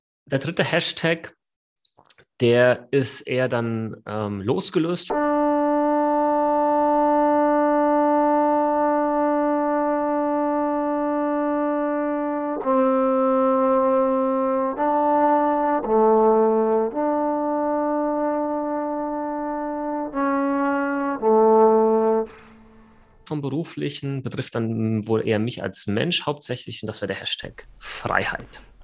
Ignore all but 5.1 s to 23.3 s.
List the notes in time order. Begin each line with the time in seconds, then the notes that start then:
5.10 D4
12.63 C4
14.76 D4
15.85 A3
16.91 D4
20.12 C#4
21.19 A3